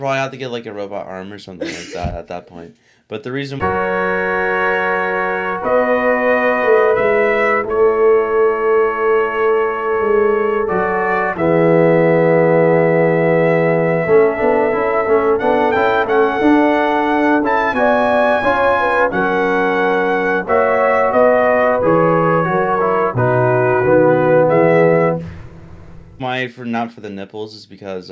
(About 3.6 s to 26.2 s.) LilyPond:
<<
  \new Staff \with { instrumentName = "trumpet" } { \time 4/4 \tempo 4 = 89 cis''2. dis''4~ | dis''4 e''4 cis''2~ | cis''2~ cis''8 d''4 e''8~ | e''1~ |
e''4. fis''8 g''8 fis''4.~ | fis''8 a''8 gis''2 fis''4~ | fis''4 e''4 dis''4 cis''4~ | cis''4 b'2 e''4 | }
  \new Staff \with { instrumentName = "horn" } { \time 4/4 ais'2. b'4~ | b'2 a'2~ | a'2.~ a'8 gis'8~ | gis'2.~ gis'8 a'8~ |
a'1~ | a'4 d''4 cis''8 b'8 ais'4~ | ais'4 cis''4 b'2 | ais'4 fis'2 gis'4 | }
  \new Staff \with { instrumentName = "trombone" } { \time 4/4 fis'1~ | fis'4 e'2.~ | e'2~ e'8 fis'4 b8~ | b2.~ b8 cis'8 |
d'8 e'8 cis'8 d'8 e'8 cis'8 d'4~ | d'8 e'8 fis'4 f'4 cis'4~ | cis'4 fis'2 gis'4 | fis'8 e'8 dis'4 b2 | }
  \new Staff \with { instrumentName = "tuba" } { \time 4/4 fis2. b4~ | b8 a8 gis4 a2~ | a4. gis4 fis4 e8~ | e2.~ e8 a8 |
b8 cis'8 a8 b8 cis'8 a8 d'4~ | d'8 cis'8 b4 cis'4 fis4~ | fis4 ais4 b4 e4 | fis4 b,4 dis4 e4 | }
>>